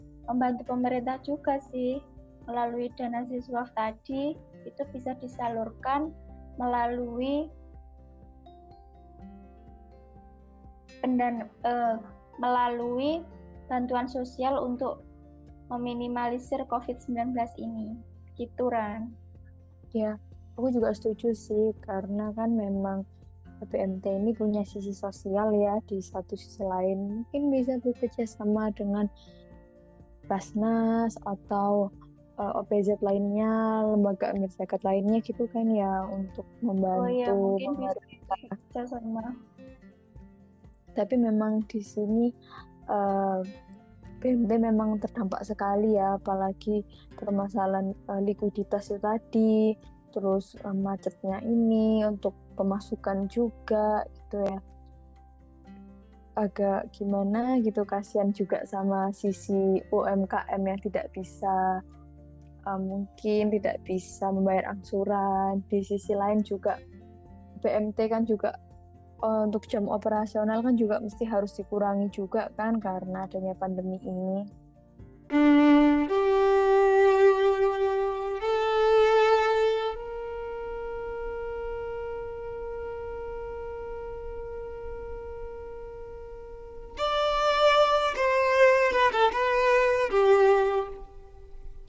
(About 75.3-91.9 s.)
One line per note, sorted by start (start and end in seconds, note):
75.30 76.08 D4
76.08 78.40 G4
78.40 79.95 A4
79.95 86.96 A#4
86.97 88.14 D5
88.15 88.92 C5
88.92 89.11 B4
89.12 89.31 A4
89.32 90.10 B4
90.10 90.88 G4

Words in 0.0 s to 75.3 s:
membantu pemerintah juga sih melalui dana siswa tadi itu bisa disalurkan melalui pendan uh, melalui bantuan sosial untuk meminimalisir COVID-19 ini. Gitu, Ran. Ya, aku juga setuju sih, karena kan memang PMT ini punya sisi sosial ya, di satu sisi lain mungkin bisa bekerja sama dengan Basnas atau uh, eh, OPZ lainnya, lembaga masyarakat lainnya gitu kan ya, untuk membantu oh, iya, mungkin bisa bekerja sama tapi memang di sini uh, BMT memang terdampak sekali ya apalagi permasalahan uh, likuiditas itu tadi terus uh, macetnya ini untuk pemasukan juga gitu ya. Agak gimana gitu kasihan juga sama sisi UMKM yang tidak bisa uh, mungkin tidak bisa membayar angsuran. Di sisi lain juga BMT kan juga uh, untuk jam operasional kan juga mesti harus dikurangi juga kan karena adanya pandemi ini.